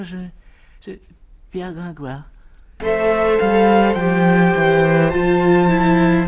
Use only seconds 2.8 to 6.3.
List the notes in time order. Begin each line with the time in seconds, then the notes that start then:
2.80 A3 A4 C5 E5
3.38 G3 F5
3.94 F3 G4 G5
4.55 E3
5.10 F3 F4 A5
5.68 E4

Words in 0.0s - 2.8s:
je, Pierre Gringoire.